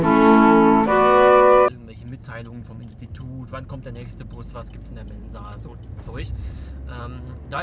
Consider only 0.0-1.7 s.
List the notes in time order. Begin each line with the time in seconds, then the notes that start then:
0.00 A3 C#4 E4 A4
0.85 B3 F#4 B4 D5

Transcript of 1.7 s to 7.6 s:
irgendwelche Mitteilungen vom Institut, wann kommt der nächste Bus, was gibt es in der Mensa, so Zeug. Ähm, da